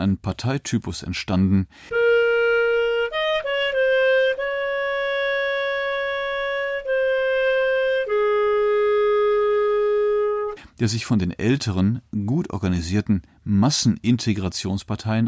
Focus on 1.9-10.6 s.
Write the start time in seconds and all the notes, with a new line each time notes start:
1.91 A#4
3.11 D#5
3.43 C#5
3.73 C5
4.37 C#5
6.85 C5
8.06 G#4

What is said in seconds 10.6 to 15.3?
der sich von den älteren, gut organisierten Massenintegrationsparteien